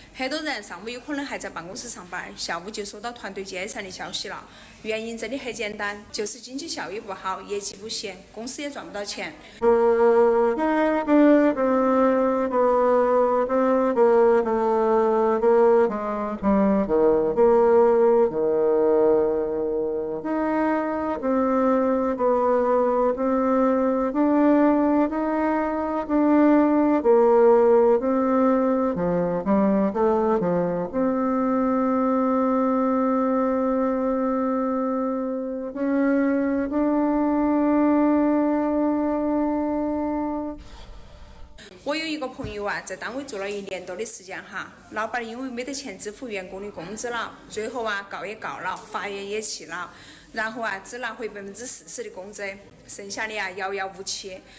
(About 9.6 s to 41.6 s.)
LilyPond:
\new Staff \with { instrumentName = "bassoon" } { \time 4/4 \tempo 4 = 62 ais4 dis'8 d'8 c'4 b4 | c'8 ais8 a4 ais8 gis8 g8 dis8 | ais4 dis2 dis'4 | c'4 b4 c'4 d'4 |
dis'4 d'4 ais4 c'4 | f8 g8 a8 f8 c'2~ | c'2. cis'4 | d'1 | }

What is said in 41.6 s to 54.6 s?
我有一个朋友啊，在单位做了一年多的时间哈，老板因为没得钱支付员工的工资了，最后啊告也告了，法院也去了。然后啊，只拿回百分之四十的工资，剩下的啊遥遥无期。